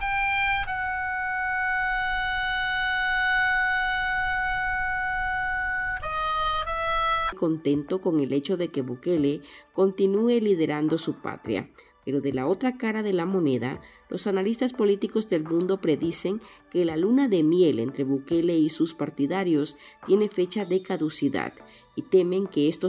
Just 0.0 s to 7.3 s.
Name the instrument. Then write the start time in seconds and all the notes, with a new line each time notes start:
oboe
0.00 G5
0.66 F#5
6.02 D#5
6.65 E5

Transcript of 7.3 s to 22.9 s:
contento con el hecho de que Bukele continúe liderando su patria. Pero de la otra cara de la moneda, los analistas políticos del mundo predicen que la luna de miel entre Bukele y sus partidarios tiene fecha de caducidad y temen que esto